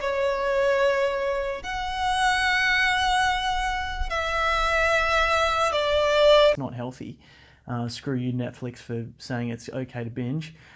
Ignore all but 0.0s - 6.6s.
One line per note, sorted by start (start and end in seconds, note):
0.00 1.63 C#5
1.63 4.09 F#5
4.09 5.72 E5
5.72 6.54 D5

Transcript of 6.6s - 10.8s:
not healthy. Uh, screw you, Netflix, for saying it's okay to binge.